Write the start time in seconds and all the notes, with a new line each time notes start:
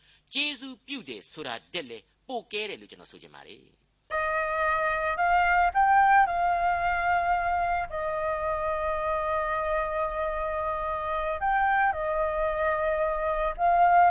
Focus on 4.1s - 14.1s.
4.10 D#5
5.17 F5
5.74 G5
6.26 F5
7.89 D#5
11.40 G5
11.92 D#5
13.57 F5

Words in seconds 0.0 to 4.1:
ကျေးဇူးပြုတယ်ဆိုတာတက်လေပို့ကဲတယ်လို့ကျွန်တော်ဆိုချင်ပါတယ်